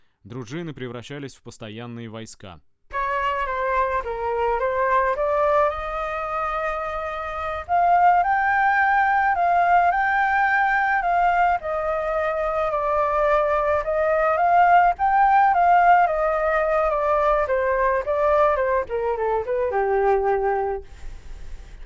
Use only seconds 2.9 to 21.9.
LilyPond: \new Staff \with { instrumentName = "flute" } { \time 4/4 \tempo 4 = 107 cis''4 c''4 ais'4 c''4 | d''4 dis''2.~ | dis''8 f''4 g''2 f''8~ | f''8 g''2 f''4 dis''8~ |
dis''4. d''2 dis''8~ | dis''8 f''4 g''4 f''4 dis''8~ | dis''4 d''4 c''4 d''4 | c''8 ais'8 a'8 b'8 g'2 | }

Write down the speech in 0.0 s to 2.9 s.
Дружины превращались в постоянные войска.